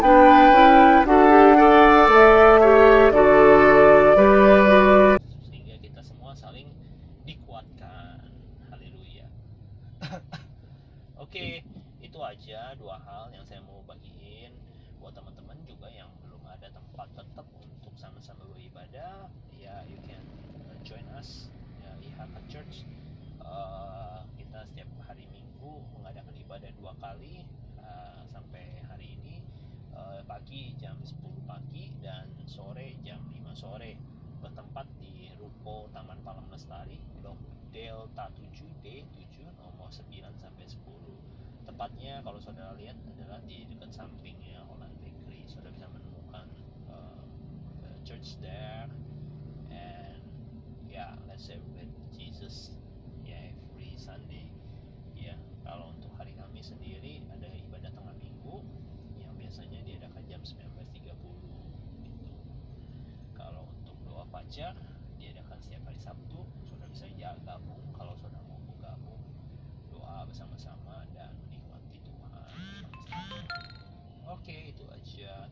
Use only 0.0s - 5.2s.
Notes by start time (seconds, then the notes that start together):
0.00 B3 D4 B4 G5
0.50 C#4 E4
1.05 D4 F#4 A4 F#5
1.29 G4
1.57 A4 D5
2.07 A3 E5
2.60 G4 C#5
3.10 D3 F#4 A4 D5
4.15 G3 G4 B4
4.66 F#4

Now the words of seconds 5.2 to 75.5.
Sehingga kita semua saling dikuatkan. Haleluya. Oke itu aja dua hal yang saya mau bagiin. Buat teman-teman juga yang belum ada tempat tetap untuk sama-sama beribadah ya you can join us ya IHK Church uh, kita setiap hari Minggu mengadakan ibadah dua kali uh, sampai hari ini uh, pagi jam 10 pagi dan sore jam 5 sore. Bertempat di Ruko Taman Palang Lestari Blok Delta 7 D7 nomor 9 sampai 10 tepatnya kalau saudara lihat adalah di dekat sampingnya Holland Bakery. Saudara bisa menemukan uh, church there. And yeah let's celebrate Jesus ya every Sunday. Ya kalau untuk hari Kamis sendiri ada ibadah tengah minggu yang biasanya diadakan jam 19.30 gitu. Kalau untuk doa fajar diadakan setiap hari Sabtu sudah bisa ya gabung kalau sudah mau bergabung doa bersama-sama dan menikmati Tuhan Oke okay, itu aja.